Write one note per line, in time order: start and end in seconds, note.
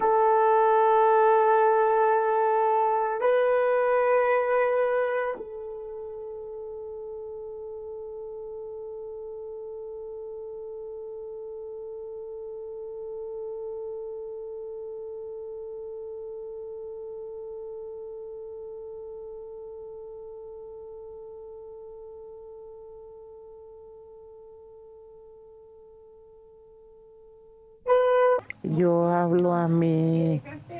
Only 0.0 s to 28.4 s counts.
0.00 3.20 A4
3.20 5.35 B4
5.36 27.86 A4
27.86 28.39 B4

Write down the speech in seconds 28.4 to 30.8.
Yo hablo a mi